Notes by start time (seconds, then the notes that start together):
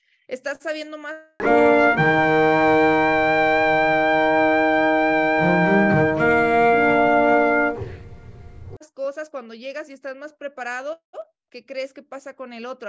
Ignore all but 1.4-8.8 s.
1.40 A#3 D4 A#4 F5
1.96 D#3 D#4 G5
5.41 F3
5.65 G3
5.91 D#3
6.17 A#3 F5
6.71 D4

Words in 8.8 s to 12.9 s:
cosas, cuando llegas y estás más preparado, ¿qué crees que pasa con el otro?